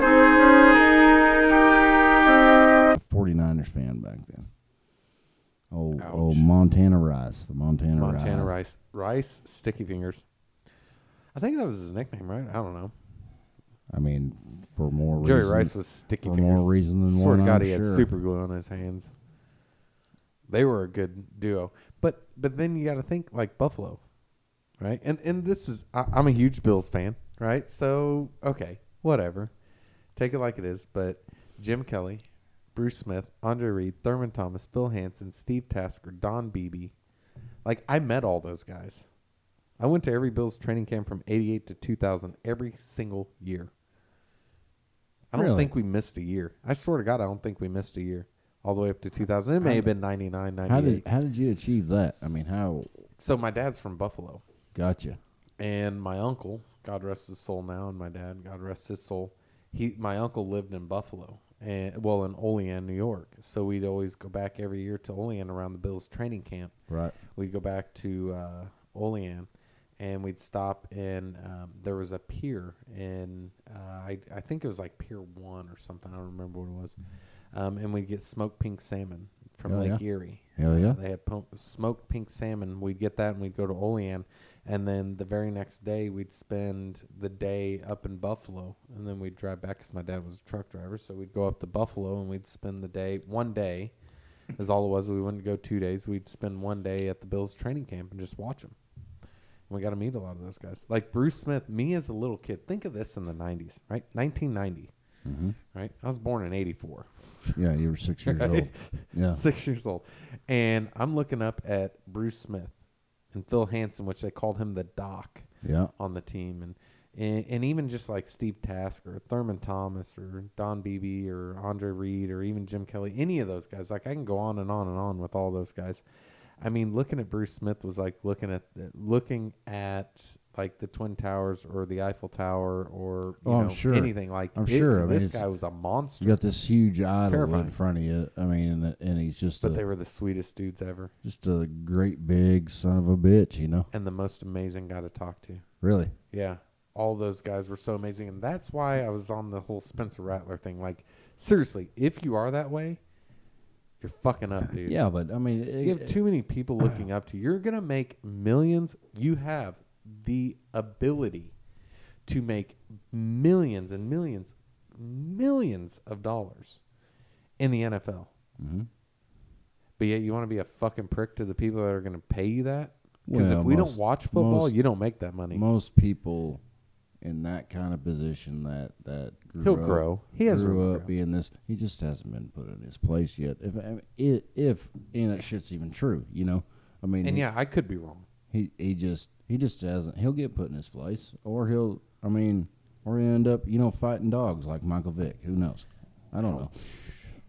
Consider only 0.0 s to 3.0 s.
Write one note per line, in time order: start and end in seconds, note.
0.00 0.36 C4
0.00 2.95 D#4
0.00 1.48 G#4
0.00 0.73 C5
0.36 0.73 C#4
0.73 2.25 D#4
0.73 2.21 A#4
1.49 2.95 G4
2.22 2.95 C4
2.22 2.95 D#5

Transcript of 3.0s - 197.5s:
a 49ers fan back then. Oh, oh, Montana Rice, the Montana, Rice. Montana Rice. Rice. Rice, Sticky Fingers. I think that was his nickname, right? I don't know. I mean, for more Jerry reason, Rice was Sticky for Fingers. more reason than Swear one. to God, I'm he had sure. super glue on his hands. They were a good duo, but but then you got to think like Buffalo, right? And and this is I, I'm a huge Bills fan, right? So okay, whatever, take it like it is. But Jim Kelly, Bruce Smith, Andre Reed, Thurman Thomas, Bill Hansen, Steve Tasker, Don Beebe, like I met all those guys. I went to every Bills training camp from '88 to 2000 every single year. I don't Really? think we missed a year. I swear to God, I don't think we missed a year all the way up to 2000. It may have been 99, How 98. did how did you achieve that? I mean, how? so my dad's from Buffalo, Gotcha. and my uncle, God rest his soul now, and my dad, God rest his soul, he my uncle lived in Buffalo, and well in Olean, New York. So we'd always go back every year to Olean around the Bills training camp. Right. we'd go back to uh, Olean, and we'd stop and Um, there was a pier and uh, I I think it was like Pier One or something. I don't remember what it was. Um, and we'd get smoked pink salmon from Oh, Lake yeah? Erie. Hell yeah. Uh, they had po- smoked pink salmon. We'd get that, and we'd go to Olean. And then the very next day, we'd spend the day up in Buffalo, and then we'd drive back because my dad was a truck driver. So we'd go up to Buffalo, and we'd spend the day one day is all it was. We wouldn't go two days. We'd spend one day at the Bills training camp and just watch them. We got to meet a lot of those guys. Like Bruce Smith, me as a little kid, think of this in the 90s, right? 1990, hmm right? I was born in 84. Yeah, you were six years Right? old. Yeah. Six years old. And I'm looking up at Bruce Smith and Phil Hansen, which they called him the Doc Yeah. on the team. And, and, and even just like Steve Tasker or Thurman Thomas, or Don Beebe, or Andre Reed, or even Jim Kelly, any of those guys. Like I can go on and on and on with all those guys. I mean, looking at Bruce Smith was like looking at the, looking at like the Twin Towers or the Eiffel Tower or you Oh, I'm know, sure. anything like. I'm it- sure. I mean, this guy was a monster. You got this huge idol Terrifying. in front of you. I mean, and, and he's just but a, they were the sweetest dudes ever, just a great big son of a bitch, you know? and the most amazing guy to talk to. Really. Yeah. All those guys were so amazing. And that's why I was on the whole Spencer Rattler thing. Like, seriously, if you are that way, you're fucking up, dude. Yeah, but I mean, You have too many people looking up to you. You're going to make millions. You have the ability to make millions and millions, millions of dollars in the NFL. Mhm. But yet you want to be a fucking prick to the people that are going to pay you that? Because Well, if we most- don't watch football, most- you don't make that money. most people in that kind of position that that He'll up, grow. He has grew up being this. He just hasn't been put in his place yet. If I mean, i- if any of that shit's even true, you know. I mean, And he, yeah, I could be wrong. he he just he just hasn't. He'll get put in his place, or he'll. I mean, or he'll end up, you know, fighting dogs like Michael Vick. Who knows? I don't know.